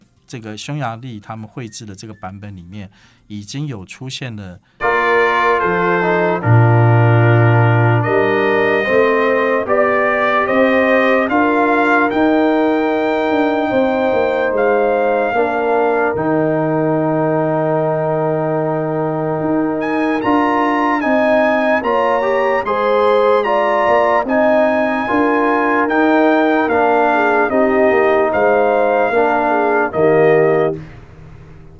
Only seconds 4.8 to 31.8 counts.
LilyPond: <<
  \new Staff \with { instrumentName = "trumpet" } { \time 4/4 \tempo 4 = 74 d''4 c''4 ais'2 | dis''2 d''4 dis''4 | f''4 g''2. | f''2 g''2~ |
g''2~ g''8 gis''8 ais''4 | gis''4 ais''4 c'''4 ais''4 | gis''2 g''4 f''4 | dis''4 f''2 dis''4 | }
  \new Staff \with { instrumentName = "horn" } { \time 4/4 ais'4 a'4 f'2 | ais'4 c''4 d''4 c''4 | ais'2. c''4~ | c''4 ais'2.~ |
ais'1 | dis''4 cis''4 c''4 d''4 | dis''4 ais'2~ ais'8 gis'8 | g'4 c''4 ais'8 gis'8 g'4 | }
  \new Staff \with { instrumentName = "trombone" } { \time 4/4 f'4. dis'8 d'2~ | d'4 c'4 g'2 | f'4 dis'2.~ | dis'4 d'4 dis'2~ |
dis'2. f'4 | dis'4 f'8 g'8 gis'4 f'4 | dis'4 f'4 dis'4 d'4 | dis'2 d'4 ais4 | }
  \new Staff \with { instrumentName = "tuba" } { \time 4/4 ais4 f4 ais,2 | g4 a4 b4 c'4 | d'4 dis'4. d'8 c'8 ais8 | gis4 ais4 dis2~ |
dis2 dis'4 d'4 | c'4 ais4 gis4. ais8 | c'4 d'4 dis'4 ais4 | c'8 ais8 gis4 ais4 dis4 | }
>>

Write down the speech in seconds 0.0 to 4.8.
这个匈牙利他们绘制的这个版本里面，已经有出现了